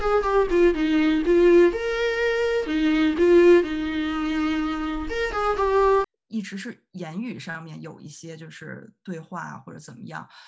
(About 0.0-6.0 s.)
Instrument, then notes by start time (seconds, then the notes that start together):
viola
0.00 G#4
0.23 G4
0.50 F4
0.74 D#4
1.25 F4
1.72 A#4
2.66 D#4
3.18 F4
3.63 D#4
5.09 A#4
5.32 G#4
5.56 G4